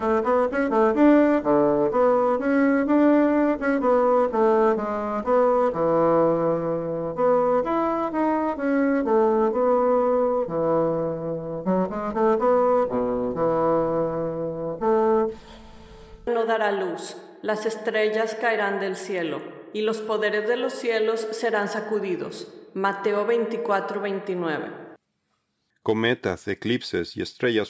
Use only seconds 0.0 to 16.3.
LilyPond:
\new Staff \with { instrumentName = "bassoon" } { \time 4/4 \tempo 4 = 126 a8 b8 cis'8 a8 d'4 d4 | b4 cis'4 d'4. cis'8 | b4 a4 gis4 b4 | e2. b4 |
e'4 dis'4 cis'4 a4 | b2 e2~ | e8 fis8 gis8 a8 b4 b,4 | e2. a4 | }